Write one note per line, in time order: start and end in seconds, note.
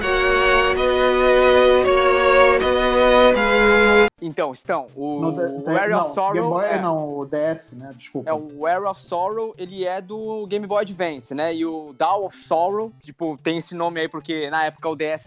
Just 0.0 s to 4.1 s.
0.00 0.75 A#3
0.00 3.34 F#4
0.00 0.76 C#5
0.00 0.74 F#5
0.75 1.86 B3
0.75 1.83 B4
0.75 1.85 D#5
1.83 2.60 A#3
1.83 2.57 C#5
1.83 2.59 C#5
2.60 3.34 B3
2.60 4.08 B4
2.60 3.34 D#5
3.34 4.08 G#3
3.34 4.08 G#4
3.34 4.08 F5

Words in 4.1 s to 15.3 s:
Então, estão, o, No o D- Area não, of Sorrow Game Boy é- não, o DS, né? Desculpa. É, o Era of Sorrow, ele é do Game Boy Advance, né? E o Dawn of Sorrow, tipo, tem esse nome aí porque na época o DS